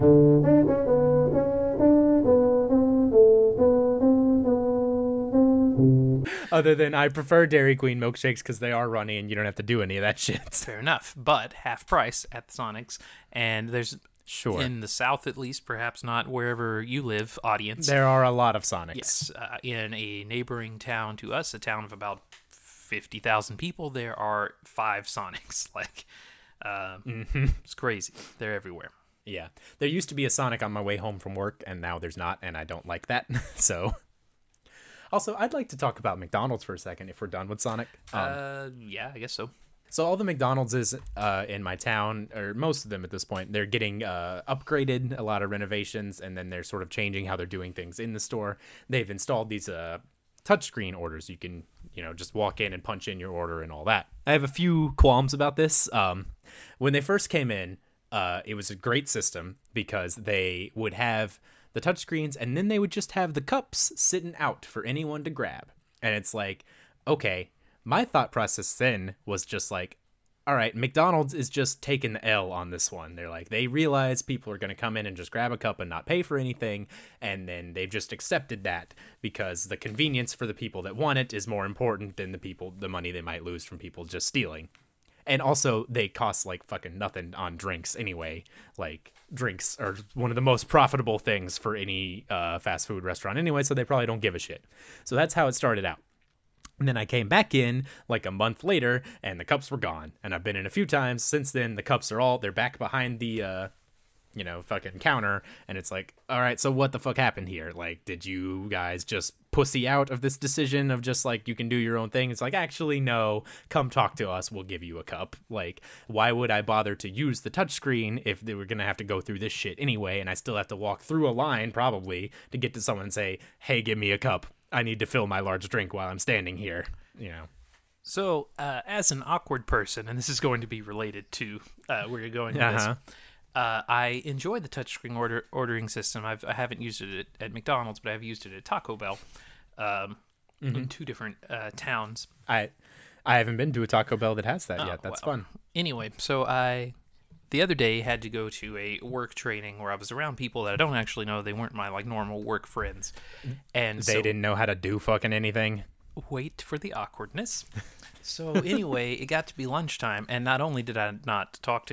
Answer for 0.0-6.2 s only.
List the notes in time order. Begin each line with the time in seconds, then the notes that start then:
0.00 D3
0.42 D4
0.67 C#4
0.86 B3
1.32 C#4
1.79 D4
2.24 B3
2.69 C4
3.11 A3
3.58 B3
4.00 C4
4.44 B3
5.32 C4
5.76 C3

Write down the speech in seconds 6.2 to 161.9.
other than I prefer Dairy Queen milkshakes because they are runny and you don't have to do any of that shit. Fair enough, but half price at the Sonics, and there's Sure. in the South at least, perhaps not wherever you live, audience. There are a lot of Sonics. Yes, uh, in a neighboring town to us, a town of about fifty thousand people, there are five Sonics. Like, uh, it's crazy. They're everywhere. Yeah. There used to be a Sonic on my way home from work, and now there's not, and I don't like that. so. Also, I'd like to talk about McDonald's for a second if we're done with Sonic. Um, uh, yeah, I guess so. So all the McDonald's is uh, in my town, or most of them at this point, they're getting uh, upgraded, a lot of renovations, and then they're sort of changing how they're doing things in the store. They've installed these uh, touchscreen orders. You can, you know, just walk in and punch in your order and all that. I have a few qualms about this. Um, when they first came in, uh, it was a great system because they would have the touchscreens and then they would just have the cups sitting out for anyone to grab. And it's like, okay, my thought process then was just like, all right, McDonald's is just taking the L on this one. They're like, they realize people are going to come in and just grab a cup and not pay for anything. And then they've just accepted that because the convenience for the people that want it is more important than the people, the money they might lose from people just stealing. And also, they cost like fucking nothing on drinks anyway. Like, drinks are one of the most profitable things for any uh, fast food restaurant anyway, so they probably don't give a shit. So that's how it started out. And then I came back in like a month later, and the cups were gone. And I've been in a few times since then. The cups are all they're back behind the, uh, you know, fucking counter. And it's like, all right, so what the fuck happened here? Like, did you guys just pussy out of this decision of just like you can do your own thing? It's like, actually, no. Come talk to us. We'll give you a cup. Like, why would I bother to use the touchscreen if they were gonna have to go through this shit anyway? And I still have to walk through a line probably to get to someone and say, hey, give me a cup. I need to fill my large drink while I'm standing here. You know. So, uh, as an awkward person, and this is going to be related to uh, where you're going with Uh-huh. this, uh, I enjoy the touchscreen order ordering system. I've, I haven't used it at, at McDonald's, but I've used it at Taco Bell um, Mm-hmm. in two different uh, towns. I I haven't been to a Taco Bell that has that Oh, yet. That's well. fun. Anyway, so I the other day had to go to a work training where I was around people that I don't actually know. They weren't my like normal work friends, and They so, didn't know how to do fucking anything. wait for the awkwardness. So anyway, it got to be lunchtime, and not only did I not talk to